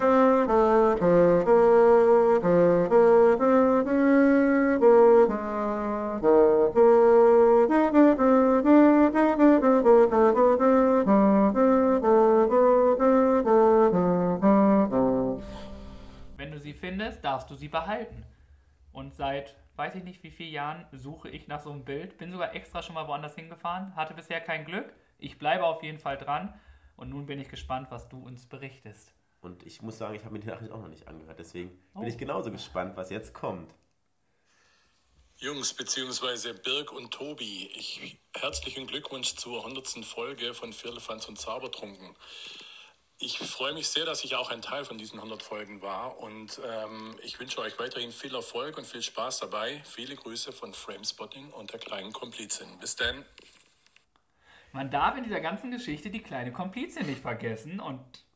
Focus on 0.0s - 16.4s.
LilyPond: \new Staff \with { instrumentName = "bassoon" } { \time 4/4 \tempo 4 = 125 c'4 a4 f4 ais4~ | ais4 f4 ais4 c'4 | cis'2 ais4 gis4~ | gis4 dis4 ais2 |
dis'8 d'8 c'4 d'4 dis'8 d'8 | c'8 ais8 a8 b8 c'4 g4 | c'4 a4 b4 c'4 | a4 f4 g4 c4 | }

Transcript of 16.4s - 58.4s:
Wenn du sie findest, darfst du sie behalten. Und seit weiß ich nicht wie vielen Jahren suche ich nach so einem Bild. Bin sogar extra schon mal woanders hingefahren, hatte bisher kein Glück. Ich bleibe auf jeden Fall dran und nun bin ich gespannt, was du uns berichtest. Und ich muss sagen, ich habe mir die Nachricht auch noch nicht angehört. Deswegen Oh. bin ich genauso gespannt, was jetzt kommt. Jungs beziehungsweise Birg und Tobi, ich, herzlichen Glückwunsch zur 100. Folge von Firlefanz und Zaubertrunken. Ich freue mich sehr, dass ich auch ein Teil von diesen 100 Folgen war und ähm, ich wünsche euch weiterhin viel Erfolg und viel Spaß dabei. Viele Grüße von Framespotting und der kleinen Komplizin. Bis dann. Man darf in dieser ganzen Geschichte die kleine Komplizin nicht vergessen und